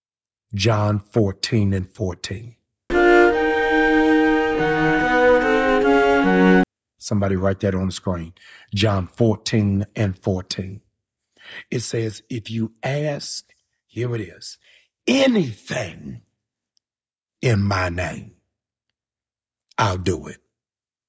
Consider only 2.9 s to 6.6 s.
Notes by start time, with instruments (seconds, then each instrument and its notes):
2.90 cello D4, viola F4, horn A#4, clarinet F5
3.29 cello D#4, viola D#4, clarinet G5
4.58 cello D#3, clarinet F#5
5.00 cello B3, horn B4
5.41 cello C4, horn A4
5.62 horn G#4
5.81 cello C#4, viola C#4, clarinet F5
6.22 cello F#3, horn A#4, clarinet F#5